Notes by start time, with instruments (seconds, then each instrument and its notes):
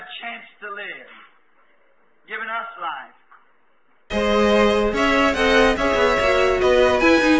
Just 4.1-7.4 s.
4.10 cello G#3, viola G#4, violin C5 D#5
4.93 cello C#4, violin C#5 E5
5.33 cello C4, viola A4, violin D#5 F#5
5.76 cello C#4, viola G#4, violin C#5 E5
5.95 cello B3
6.19 cello A#3, viola F#4
6.60 cello B3, violin B4 D#5
6.99 cello E4, viola E4, violin G#5
7.20 cello D#4, viola D#4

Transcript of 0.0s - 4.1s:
a chance to live, giving us life.